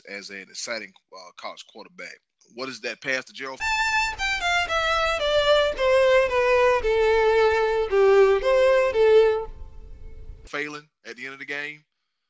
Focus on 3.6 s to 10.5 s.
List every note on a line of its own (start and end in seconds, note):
3.60 4.13 A5
4.18 4.40 G5
4.40 4.67 F5
4.68 5.19 E5
5.19 5.72 D5
5.77 6.28 C5
6.28 6.81 B4
6.82 7.88 A4
7.90 8.41 G4
8.41 8.92 C5
8.92 9.45 A4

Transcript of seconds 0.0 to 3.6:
as an exciting uh, college quarterback. What is that pass to Gerald